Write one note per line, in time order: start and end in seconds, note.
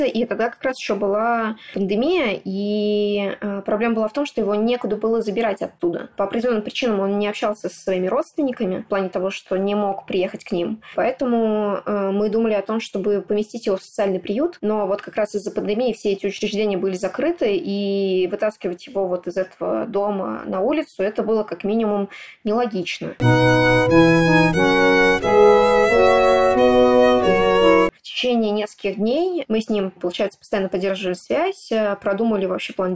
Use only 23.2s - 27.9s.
23.20 23.88 B2
23.20 23.88 D#4
23.20 24.53 B4
23.20 23.88 F#5
23.88 24.54 E3
23.88 24.22 E4
23.88 24.53 G#5
24.23 24.53 D#4
24.53 25.21 F#3
24.53 25.20 C#4
24.53 25.20 A#4
24.53 25.20 F#5
25.21 25.89 G#3
25.21 25.88 G#4
25.21 25.89 B4
25.21 26.57 E5
25.89 26.54 A#3
25.89 27.59 F#4
25.89 26.56 C#5
26.54 27.21 B3
26.54 27.22 B4
26.54 27.22 D#5
27.22 27.89 F#3
27.22 27.89 A#4
27.22 27.89 C#5
27.59 27.89 E4